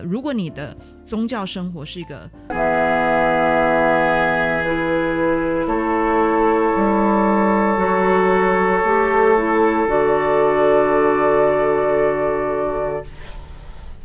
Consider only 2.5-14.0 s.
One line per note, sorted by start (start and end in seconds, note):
2.50 5.66 E3
2.50 4.61 B3
2.50 5.66 G#4
2.50 4.63 E5
4.63 7.77 E4
4.63 5.67 B4
5.66 6.72 A3
5.66 13.04 A4
5.66 9.88 C#5
6.76 7.77 G3
7.77 8.82 F#3
7.77 8.82 F#4
8.83 9.86 A3
8.83 9.37 G4
9.37 9.87 E4
9.86 13.02 D3
9.86 13.03 F#4
9.86 13.05 D5